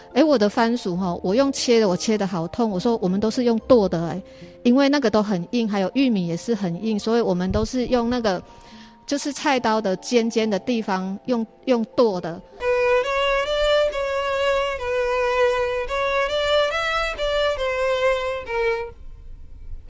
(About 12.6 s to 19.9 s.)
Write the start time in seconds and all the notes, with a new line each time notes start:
12.60 B4
13.03 C#5
13.45 D5
13.92 C#5
14.78 B4
15.88 C#5
16.29 D5
16.71 E5
17.18 D5
17.57 C5
18.46 A#4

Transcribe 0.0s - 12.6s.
：“哎，我的番薯哈，我用切的，我切的好痛。”我说：“我们都是用剁的哎，因为那个都很硬，还有玉米也是很硬，所以我们都是用那个，就是菜刀的尖尖的地方用用剁的，